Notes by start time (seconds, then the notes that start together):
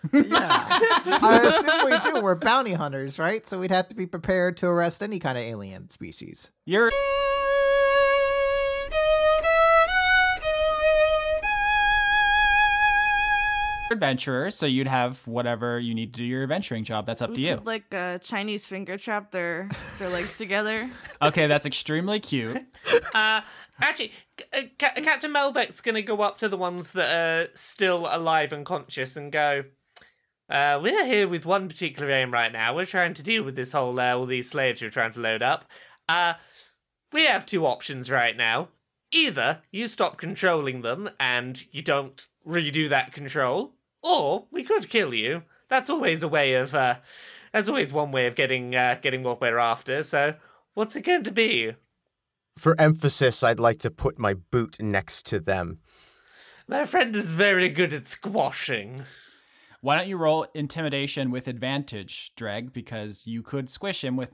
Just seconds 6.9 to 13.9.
6.90 C#5
8.91 D#5
9.43 E5
9.87 F#5
10.42 D#5
11.42 G#5